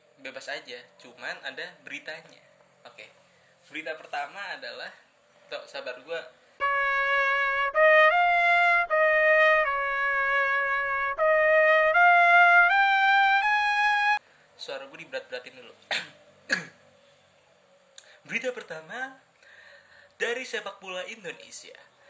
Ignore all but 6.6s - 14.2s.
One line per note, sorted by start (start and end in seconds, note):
6.60 7.73 C#5
7.74 8.10 D#5
8.10 8.86 F5
8.89 9.64 D#5
9.64 11.16 C#5
11.17 11.93 D#5
11.93 12.69 F5
12.69 13.41 G5
13.41 14.17 G#5